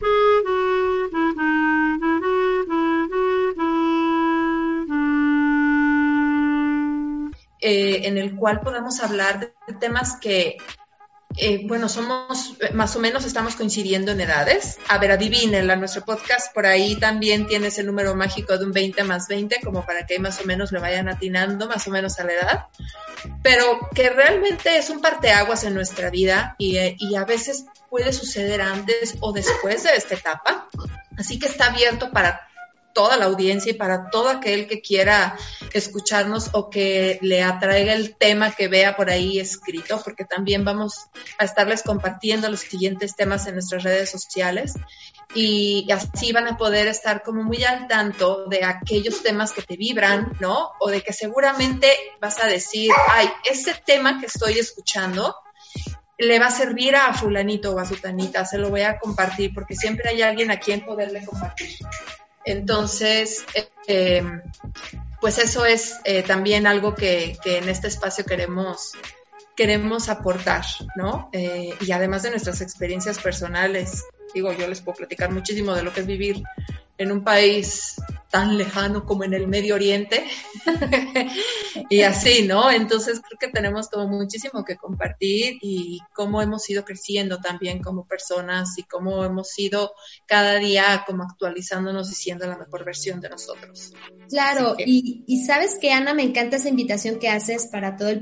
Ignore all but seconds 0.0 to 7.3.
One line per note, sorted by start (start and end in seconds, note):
0.01 0.42 G#4
0.42 1.09 F#4
1.11 1.33 E4
1.35 1.98 D#4
1.98 2.20 E4
2.20 2.64 F#4
2.66 3.08 E4
3.08 3.52 F#4
3.56 4.86 E4
4.86 7.30 D4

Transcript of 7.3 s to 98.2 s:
eh, en el cual podamos hablar de temas que eh, bueno, somos, más o menos estamos coincidiendo en edades. A ver, adivínenla, nuestro podcast por ahí también tiene ese número mágico de un 20 más 20, como para que más o menos le vayan atinando más o menos a la edad. Pero que realmente es un parteaguas en nuestra vida y, y a veces puede suceder antes o después de esta etapa. Así que está abierto para toda la audiencia y para todo aquel que quiera escucharnos o que le atraiga el tema que vea por ahí escrito, porque también vamos a estarles compartiendo los siguientes temas en nuestras redes sociales y así van a poder estar como muy al tanto de aquellos temas que te vibran, ¿no? O de que seguramente vas a decir, ay, ese tema que estoy escuchando le va a servir a fulanito o a sutanita, se lo voy a compartir porque siempre hay alguien a quien poderle compartir. Entonces, eh, pues eso es eh, también algo que, en este espacio queremos, queremos aportar, ¿no? Eh, y además de nuestras experiencias personales, digo, yo les puedo platicar muchísimo de lo que es vivir en un país tan lejano como en el Medio Oriente. y así, ¿no? Entonces creo que tenemos como muchísimo que compartir y cómo hemos ido creciendo también como personas y cómo hemos ido cada día como actualizándonos y siendo la mejor versión de nosotros. Claro, y, y sabes que Ana, me encanta esa invitación que haces para todo el